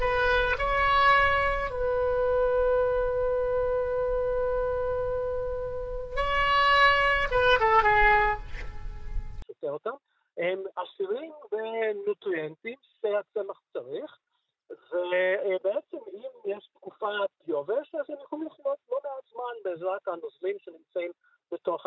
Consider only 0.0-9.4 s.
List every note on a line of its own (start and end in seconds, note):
0.00 0.56 B4
0.58 1.70 C#5
1.70 6.15 B4
6.15 7.27 C#5
7.30 7.59 B4
7.59 7.83 A4
7.83 8.39 G#4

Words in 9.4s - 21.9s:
שותה אותם, הם עשירים בנוטריאנטים שהצמח צריך. ובעצם אם יש תקופת יובש, אז הם יכולים לחיות לא מעט זמן בעזרת הנוזלים שנמצאים בתוך